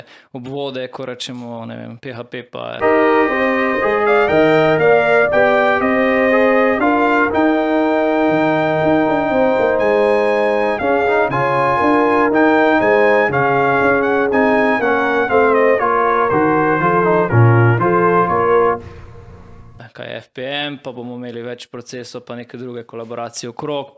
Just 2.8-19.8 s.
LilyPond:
<<
  \new Staff \with { instrumentName = "trumpet" } { \time 4/4 \tempo 4 = 120 dis''2~ dis''8 f''8 g''4 | f''4 g''4 dis''2 | f''4 g''2.~ | g''2 gis''2 |
f''4 gis''2 g''4 | gis''4 f''4. fis''8 gis''4 | fis''4 f''8 dis''8 cis''4 c''4~ | c''4 ais'4 c''4 cis''4 | }
  \new Staff \with { instrumentName = "horn" } { \time 4/4 ais'4 c''4. d''8 dis''4 | d''2 c''2 | ais'1~ | ais'4 c''2. |
gis'4 cis''4 ais'2 | c''4 gis'2. | ais'4 c''4 ais'2 | a'4 f'4 a'4 ais'4 | }
  \new Staff \with { instrumentName = "trombone" } { \time 4/4 g'2 gis'4 ais'4~ | ais'4 g'2 gis'4 | f'4 dis'2.~ | dis'1 |
cis'8 dis'8 f'2 dis'4~ | dis'4 cis'2 dis'4 | cis'4 c'4 f'4 fis'4 | f'8 dis'8 cis'4 f'2 | }
  \new Staff \with { instrumentName = "tuba" } { \time 4/4 dis'4 c'4 gis4 dis4 | ais4 b4 c'2 | d'4 dis'2 dis4 | dis'8 d'8 c'8 ais8 gis2 |
cis'4 cis4 d'4 dis'4 | gis4 cis4 cis'4 c'4 | ais4 a4 ais4 dis4 | f4 ais,4 f4 ais4 | }
>>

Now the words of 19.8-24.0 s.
kaj je FPM, pa bomo imeli več procesov, pa neke druge kolaboracije okrog.